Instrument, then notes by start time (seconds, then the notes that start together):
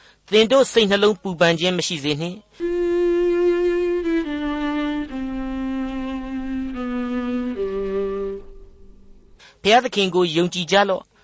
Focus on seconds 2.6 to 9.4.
viola
2.60 F4
4.04 E4
4.24 D4
5.10 C4
6.74 B3
7.55 G3